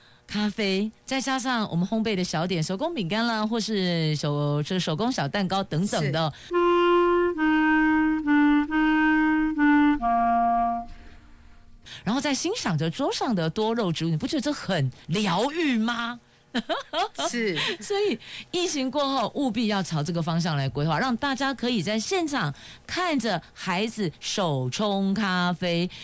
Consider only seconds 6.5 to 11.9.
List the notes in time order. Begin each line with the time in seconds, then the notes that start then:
6.50 F4
7.34 D#4
8.22 D4
8.68 D#4
9.54 D4
9.98 A#3